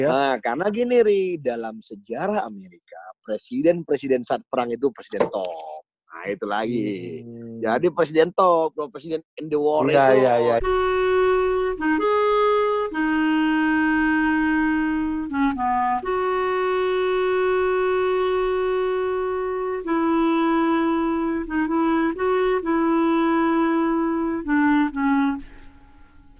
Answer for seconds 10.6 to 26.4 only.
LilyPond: \new Staff \with { instrumentName = "clarinet" } { \time 4/4 \tempo 4 = 130 fis'2~ fis'8 dis'8 gis'4~ | gis'4 dis'2.~ | dis'2~ dis'16 cis'8 b4 fis'16~ | fis'1~ |
fis'1 | e'2.~ e'8 dis'8 | e'4 fis'4 e'2~ | e'2 d'4 cis'4 | }